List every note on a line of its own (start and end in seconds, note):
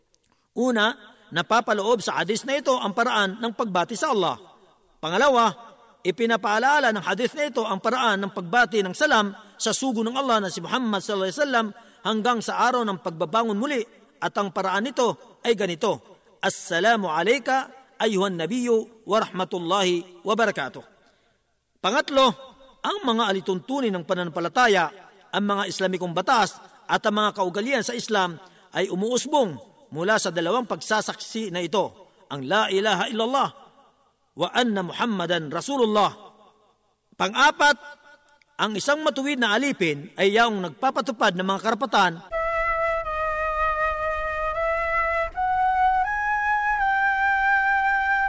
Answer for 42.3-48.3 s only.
42.31 43.04 E5
43.04 44.54 D#5
44.54 45.29 E5
45.34 46.04 F#5
46.04 46.79 G#5
46.79 48.28 G5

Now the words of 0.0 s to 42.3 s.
Una, napapaloob sa hadith na ito ang paraan ng pagbati sa Allah. Pangalawa, ipinapaalaala ng hadith na ito ang paraan ng pagbati ng salam sa sugo ng Allah na si Muhammad sallallahu alaihi wasallam hanggang sa araw ng pagbabangon muli at ang paraan nito ay ganito. Assalamu alayka ayuhan nabiyyu wa rahmatullahi wa barakatuh. Pangatlo, ang mga alituntunin ng pananampalataya, ang mga Islamikong batas at ang mga kaugalian sa Islam ay umuusbong mula sa dalawang pagsasaksi na ito, ang La ilaha illallah wa anna Muhammadan Rasulullah. Pang-apat, ang isang matuwid na alipin ay yaong nagpapatupad ng mga karapatan